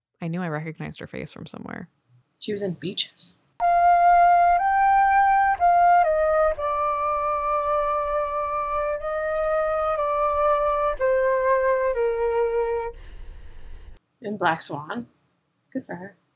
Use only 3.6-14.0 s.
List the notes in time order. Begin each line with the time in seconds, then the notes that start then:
3.60 F5
4.58 G5
5.59 F5
6.04 D#5
6.56 D5
8.99 D#5
9.97 D5
10.99 C5
11.94 A#4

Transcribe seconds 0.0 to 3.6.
I knew I recognized her face from somewhere. She was in Beaches.